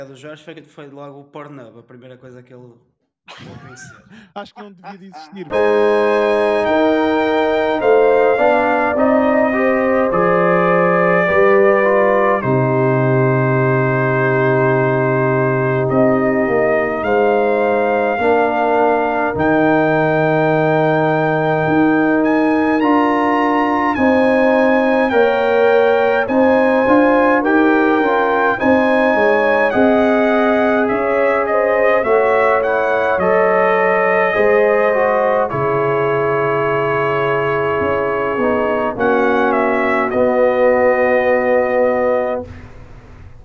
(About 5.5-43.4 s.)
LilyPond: <<
  \new Staff \with { instrumentName = "trumpet" } { \time 4/4 \tempo 4 = 52 gis''4 g''4 f''4 dis''4 | d''2 c''2~ | c''4 dis''4 f''2 | g''2~ g''8 gis''8 ais''4 |
gis''4 g''4 gis''4 g''4 | gis''4 fis''4 e''8 dis''8 e''8 fis''8 | dis''2 cis''2~ | cis''4 fis''8 e''8 dis''2 | }
  \new Staff \with { instrumentName = "horn" } { \time 4/4 c''4 ais'4 c''8 d''4 c''8~ | c''4 b'4 g'2~ | g'2 c''4 ais'4~ | ais'1 |
c''4 cis''4 c''4 ais'4 | c''8 cis''8 dis''4 cis''8 c''8 cis''4~ | cis''4 c''4 gis'2~ | gis'4 fis'2. | }
  \new Staff \with { instrumentName = "trombone" } { \time 4/4 dis'2~ dis'8 d'8 dis'8 g'8 | gis'4 g'8 f'8 dis'2~ | dis'2. d'4 | dis'2. f'4 |
dis'4 ais'4 dis'8 f'8 g'8 f'8 | dis'4 gis'2 fis'8 e'8 | a'4 gis'8 fis'8 e'2~ | e'8 dis'8 cis'4 b2 | }
  \new Staff \with { instrumentName = "tuba" } { \time 4/4 gis4 dis'4 a8 b8 c'4 | f4 g4 c2~ | c4 c'8 ais8 gis4 ais4 | dis2 dis'4 d'4 |
c'4 ais4 c'8 d'8 dis'8 cis'8 | c'8 gis8 c'4 cis'4 a4 | fis4 gis4 cis2 | cis'8 b8 ais4 b2 | }
>>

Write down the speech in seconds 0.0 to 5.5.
é do Jorge, foi, foi logo o Pornhub, a primeira coisa que ele conheceu. Acho que não devia de existir,